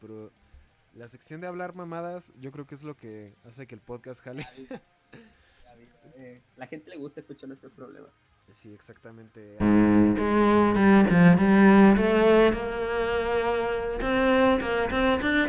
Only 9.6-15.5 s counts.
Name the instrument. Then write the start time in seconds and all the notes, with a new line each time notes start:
cello
9.60 G#2
10.17 G#3
10.75 G3
11.09 F3
11.37 G3
11.96 A3
12.53 A#3
14.01 C4
14.60 A#3
14.90 C4
15.21 D4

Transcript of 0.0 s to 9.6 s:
Pero la sección de hablar mamadas yo creo que es lo que hace que el podcast jale. Eh, la gente le gusta escuchar nuestros problemas. Sí, exactamente.